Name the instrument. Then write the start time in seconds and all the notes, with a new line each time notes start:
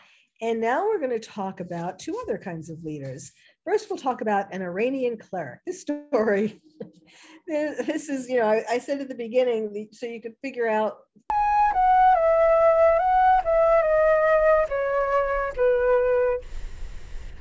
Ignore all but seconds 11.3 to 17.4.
flute
11.30 G#5
11.73 F#5
12.14 E5
12.98 F#5
13.44 E5
13.82 D#5
14.68 C#5
15.56 B4